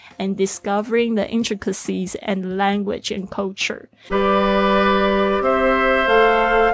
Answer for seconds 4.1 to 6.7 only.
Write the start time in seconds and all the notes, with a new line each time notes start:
4.10 G3 G4 B4 D5
5.40 C4 C5 E5
6.07 A3 A4 F5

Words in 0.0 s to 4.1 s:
and discovering the intricacies and language and culture。